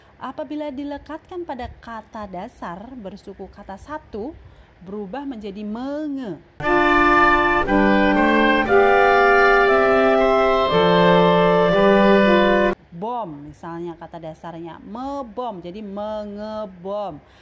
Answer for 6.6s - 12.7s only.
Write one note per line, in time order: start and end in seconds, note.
6.60 7.62 D4
6.60 7.64 F4
6.60 7.64 D5
6.60 7.64 A5
7.65 8.14 G3
7.65 8.67 D4
7.65 8.15 B4
7.65 8.67 G5
8.14 8.65 A3
8.14 8.65 C5
8.65 9.65 B3
8.65 10.69 G4
8.65 10.17 D5
8.65 9.67 F5
9.65 10.67 C4
9.65 10.68 E5
10.19 11.71 C5
10.68 11.72 F3
10.68 11.70 A4
10.68 12.72 D5
11.70 12.73 G3
11.70 12.21 G4
11.70 12.73 B4
12.23 12.73 F4